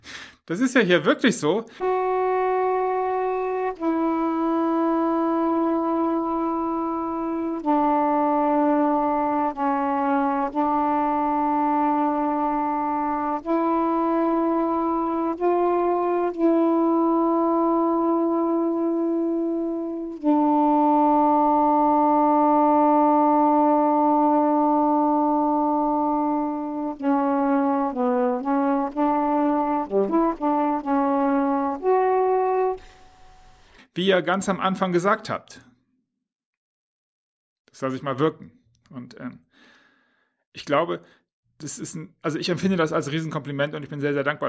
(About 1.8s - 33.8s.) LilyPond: \new Staff \with { instrumentName = "saxophone" } { \time 4/4 \tempo 4 = 62 fis'2 e'2~ | e'2 d'2 | cis'4 d'2. | e'2 f'4 e'4~ |
e'2. d'4~ | d'1~ | d'2 cis'4 b8 cis'8 | d'4 g16 e'16 d'8 cis'4 fis'4 | }